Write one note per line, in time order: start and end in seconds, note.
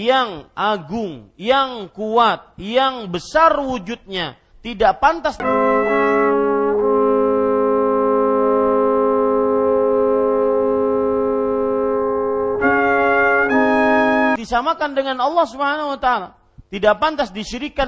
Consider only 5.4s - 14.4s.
5.40 12.57 G#3
5.40 5.85 C4
5.40 6.33 E5
5.47 14.36 G#4
5.88 6.77 C#4
6.33 12.59 D#5
6.80 12.59 C4
12.59 13.48 C#4
12.59 13.49 C#4
12.59 13.49 F5
13.49 14.36 C4
13.49 14.36 D#4
13.49 14.36 G#5